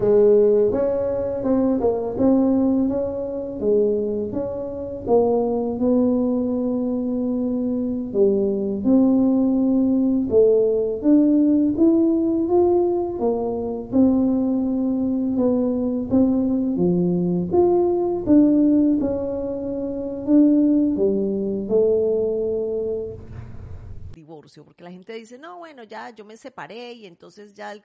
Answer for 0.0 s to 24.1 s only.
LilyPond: \new Staff \with { instrumentName = "tuba" } { \time 4/4 \tempo 4 = 83 gis4 cis'4 c'8 ais8 c'4 | cis'4 gis4 cis'4 ais4 | b2.~ b16 g8.~ | g16 c'2 a4 d'8.~ |
d'16 e'4 f'4 ais4 c'8.~ | c'4~ c'16 b4 c'4 f8.~ | f16 f'4 d'4 cis'4.~ cis'16 | d'4 g4 a2 | }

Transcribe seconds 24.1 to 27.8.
divorcio, porque la gente dice, no, bueno, ya yo me separé y entonces ya el